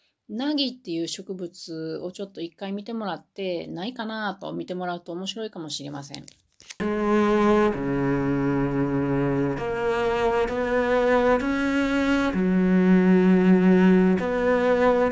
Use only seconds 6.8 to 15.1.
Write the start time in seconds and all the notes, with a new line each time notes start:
6.80 G#3
7.74 C#3
9.57 A#3
10.48 B3
11.40 C#4
12.33 F#3
14.19 B3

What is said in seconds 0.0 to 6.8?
ナギっていう植物をちょっと一回見てもらって、ないかなと見てもらうと面白いかもしれません。